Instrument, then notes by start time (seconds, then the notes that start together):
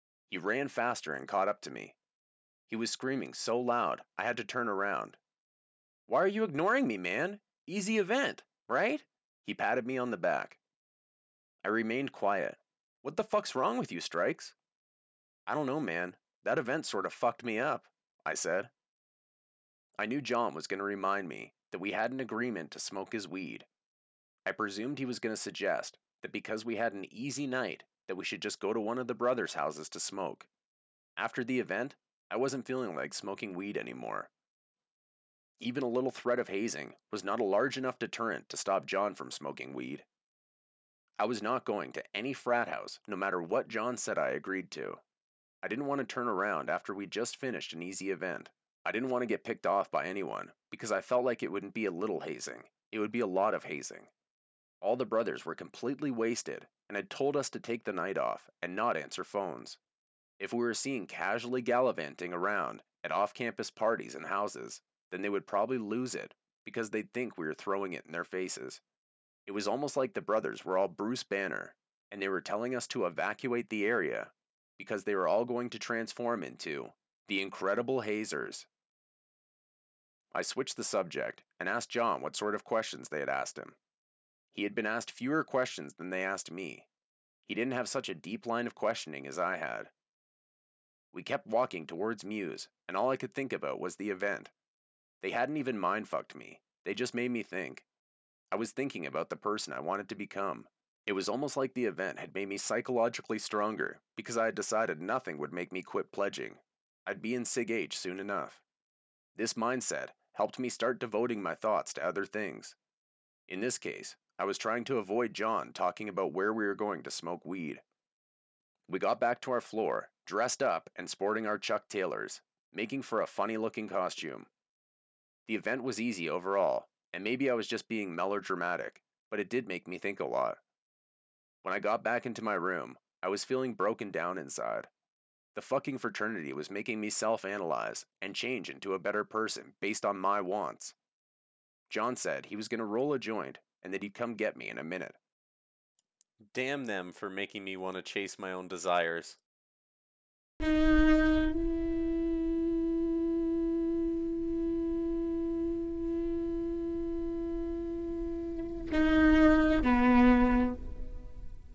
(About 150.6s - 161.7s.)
viola
150.60 D#4
151.52 E4
158.92 D#4
159.82 B3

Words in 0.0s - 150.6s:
He ran faster and caught up to me. He was screaming so loud, I had to turn around. Why are you ignoring me, man? Easy event, right? He patted me on the back. I remained quiet. What the fuck's wrong with you, Strikes? I don't know, man. That event sort of fucked me up, I said. I knew John was going to remind me that we had an agreement to smoke his weed. I presumed he was going to suggest that because we had an easy night, that we should just go to one of the brothers' houses to smoke. After the event, I wasn't feeling like smoking weed anymore. Even a little threat of hazing was not a large enough deterrent to stop John from smoking weed. I was not going to any frat house, no matter what John said I agreed to. I didn't want to turn around after we'd just finished an easy event. I didn't want to get picked off by anyone, because I felt like it wouldn't be a little hazing, it would be a lot of hazing. All the brothers were completely wasted and had told us to take the night off and not answer phones. If we were seen casually gallivanting around at off campus parties and houses, then they would probably lose it because they'd think we were throwing it in their faces. It was almost like the brothers were all Bruce Banner and they were telling us to evacuate the area because they were all going to transform into the Incredible Hazers. I switched the subject and asked John what sort of questions they had asked him. He had been asked fewer questions than they asked me. He didn't have such a deep line of questioning as I had. We kept walking towards Muse, and all I could think about was the event. They hadn't even mind fucked me, they just made me think. I was thinking about the person I wanted to become. It was almost like the event had made me psychologically stronger because I had decided nothing would make me quit pledging. I'd be in Sig H soon enough. This mindset helped me start devoting my thoughts to other things. In this case, I was trying to avoid John talking about where we were going to smoke weed. We got back to our floor, dressed up and sporting our Chuck Taylors, making for a funny looking costume. The event was easy overall, and maybe I was just being melodramatic, but it did make me think a lot. When I got back into my room, I was feeling broken down inside. The fucking fraternity was making me self analyze and change into a better person based on my wants. John said he was going to roll a joint and that he'd come get me in a minute. Damn them for making me want to chase my own desires.